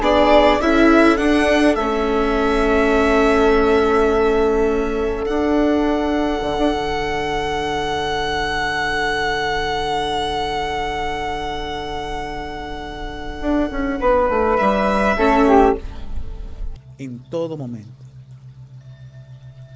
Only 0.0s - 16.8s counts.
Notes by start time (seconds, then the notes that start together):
0.00 B3 D4 G#4 D5
0.59 C#4 E4 A4 E5
1.17 D4 F#5
1.75 A3 C#4 E5
5.25 D4 F#5
6.41 D3
6.58 D4
6.73 D3
13.40 D4
13.70 C#4
13.99 B3 B4
14.29 A3
14.56 G3 E5
15.16 A3 C#4 A4
15.47 G4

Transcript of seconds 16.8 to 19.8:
en todo momento.